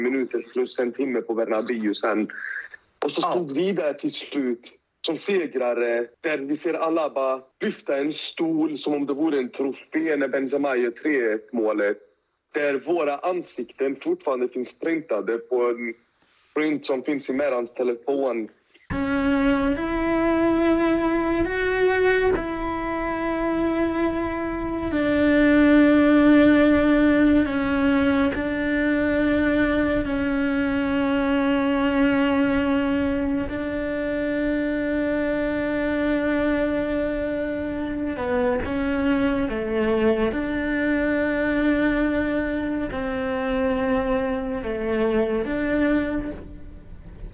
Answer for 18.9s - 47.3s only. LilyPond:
\new Staff \with { instrumentName = "cello" } { \time 4/4 \tempo 4 = 70 cis'4 e'2 fis'4 | e'2. d'4~ | d'2 cis'4 d'4~ | d'4 cis'2.~ |
cis'4 d'2.~ | d'2~ d'8 b8 cis'4 | a4 d'2. | c'2 a4 d'4 | }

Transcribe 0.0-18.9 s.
minuter plus en timme på Bernabéu sen. Och så stod vi där till slut som segrare där vi ser alla bara lyfta en stol som om det vore en trofé när Benzema gör 3-1 målet. Där våra ansikten fortfarande finns printade på en print som finns i Merans telefon.